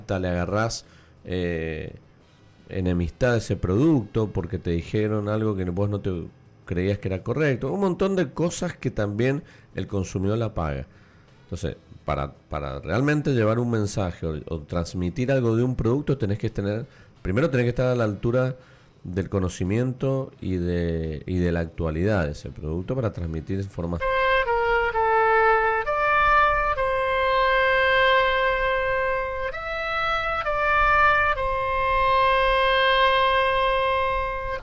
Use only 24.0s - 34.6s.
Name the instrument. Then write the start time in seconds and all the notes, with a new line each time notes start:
oboe
24.00 C5
24.46 A#4
24.93 A4
25.85 D5
26.76 C5
29.52 E5
30.44 D5
31.35 C5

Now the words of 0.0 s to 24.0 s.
hasta le agarrás eh, enemistad a ese producto porque te dijeron algo que vos no te creías que era correcto. Un montón de cosas que también el consumidor la paga. Entonces, para, para realmente llevar un mensaje o, transmitir algo de un producto, tenés que tener, primero tenés que estar a la altura del conocimiento y de, y de la actualidad de ese producto para transmitir en forma